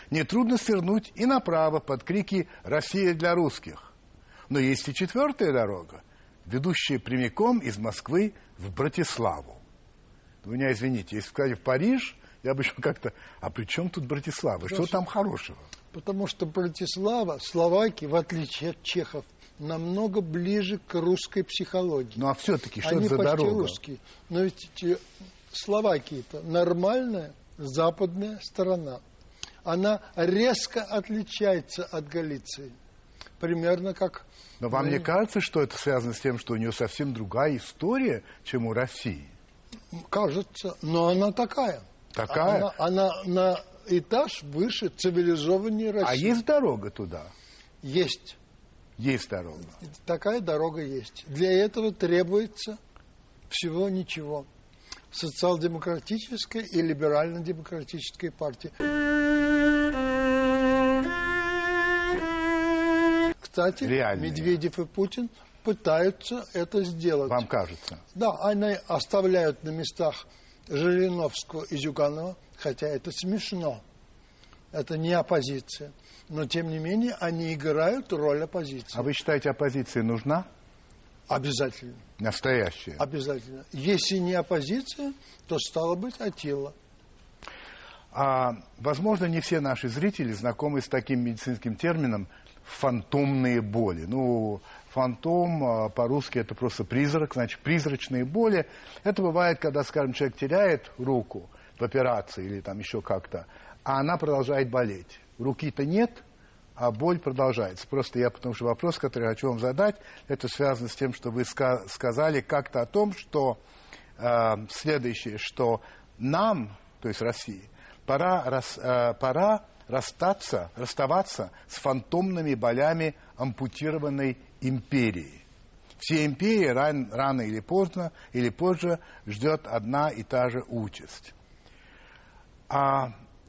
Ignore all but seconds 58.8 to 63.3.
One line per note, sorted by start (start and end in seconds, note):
58.80 59.92 D4
59.92 61.03 C4
61.03 62.17 F4
62.18 63.31 E4